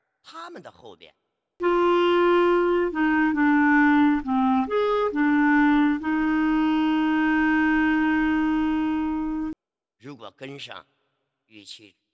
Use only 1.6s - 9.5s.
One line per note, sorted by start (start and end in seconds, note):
1.60 2.92 F4
2.92 3.33 D#4
3.33 4.21 D4
4.22 4.66 C4
4.67 5.11 G#4
5.11 6.00 D4
6.00 9.53 D#4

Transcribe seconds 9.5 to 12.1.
如果跟上语气